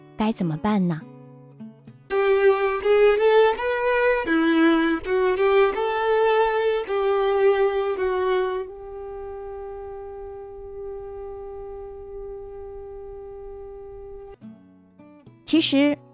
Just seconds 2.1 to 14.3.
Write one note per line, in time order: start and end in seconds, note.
2.10 2.81 G4
2.82 3.17 G#4
3.17 3.54 A4
3.57 4.26 B4
4.26 4.99 E4
5.05 5.36 F#4
5.36 5.73 G4
5.75 6.84 A4
6.87 7.97 G4
7.97 8.67 F#4
8.67 14.34 G4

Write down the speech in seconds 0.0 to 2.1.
该怎么办呢？